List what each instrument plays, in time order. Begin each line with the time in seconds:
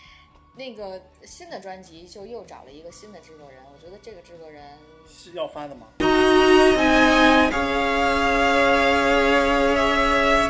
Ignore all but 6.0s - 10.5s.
6.00 cello D#4, viola F#4, violin D#5 A#5
6.75 cello C4, viola D#4, violin G#5
7.51 cello C#4, viola G#4, violin C#5 F5
9.75 violin E5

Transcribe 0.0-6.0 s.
那个新的专辑就又找了一个新的制作人，我觉得这个制作人是要发的吗？